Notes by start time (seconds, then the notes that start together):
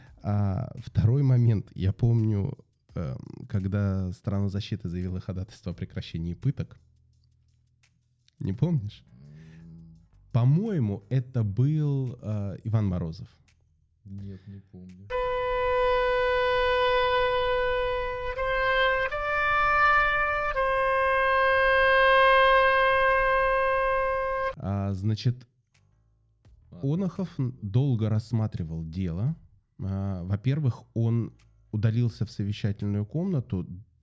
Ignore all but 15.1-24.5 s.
15.10 B4
18.36 C5
19.10 D5
20.54 C5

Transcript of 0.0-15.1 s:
А второй момент, я помню, эм, когда страна защиты заявила ходатайство о прекращении пыток. Не помнишь? По-моему, это был э, Иван Морозов. Нет, не помню.